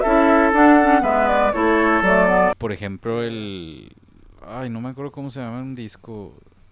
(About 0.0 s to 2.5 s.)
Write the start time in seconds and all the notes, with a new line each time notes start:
0.00 C#4 E4 A4 E5
0.52 D4 F#5
0.82 C#4
1.00 G#3 B3 B4 E5
1.28 D5
1.52 A3 E4 A4 C#5
2.01 F#3 A3 D5
2.27 B3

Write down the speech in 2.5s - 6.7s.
por ejemplo, el. Ay, no me acuerdo cómo se llama un disco.